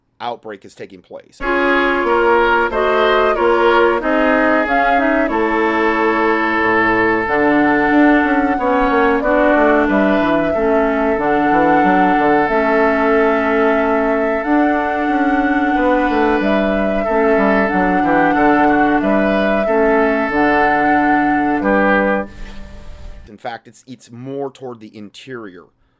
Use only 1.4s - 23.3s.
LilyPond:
<<
  \new Staff \with { instrumentName = "flute" } { \time 4/4 \tempo 4 = 92 cis''2 dis''4 cis''4 | dis''4 f''8 e''8 cis''2~ | cis''4 fis''2. | d''4 e''2 fis''4~ |
fis''4 e''2. | fis''2. e''4~ | e''4 fis''2 e''4~ | e''4 fis''2 b'4 | }
  \new Staff \with { instrumentName = "oboe" } { \time 4/4 gis'4 ais'4 c''4 ais'4 | gis'2 a'2~ | a'2. cis''4 | fis'4 b'4 a'2~ |
a'1~ | a'2 b'2 | a'4. g'8 a'8 fis'8 b'4 | a'2. g'4 | }
  \new Staff \with { instrumentName = "clarinet" } { \time 4/4 f'2 fis'4 f'4 | dis'4 cis'8 dis'8 e'2~ | e'4 d'2 cis'4 | d'2 cis'4 d'4~ |
d'4 cis'2. | d'1 | cis'4 d'2. | cis'4 d'2. | }
  \new Staff \with { instrumentName = "bassoon" } { \time 4/4 cis'4 ais4 a4 ais4 | c'4 cis'4 a2 | a,4 d4 d'8 cis'8 b8 ais8 | b8 a8 g8 e8 a4 d8 e8 |
fis8 d8 a2. | d'4 cis'4 b8 a8 g4 | a8 g8 fis8 e8 d4 g4 | a4 d2 g4 | }
>>